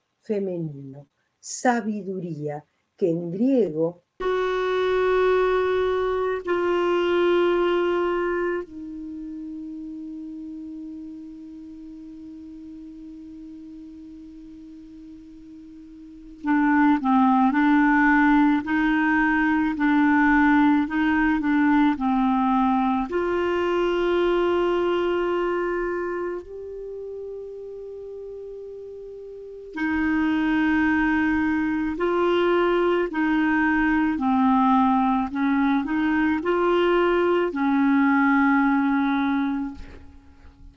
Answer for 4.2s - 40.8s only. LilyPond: \new Staff \with { instrumentName = "clarinet" } { \time 4/4 \tempo 4 = 54 fis'2 f'2 | dis'1~ | dis'2. d'8 c'8 | d'4 dis'4 d'4 dis'8 d'8 |
c'4 f'2. | g'2. dis'4~ | dis'4 f'4 dis'4 c'4 | cis'8 dis'8 f'4 cis'2 | }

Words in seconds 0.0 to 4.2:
femenino. Sabiduría, que en griego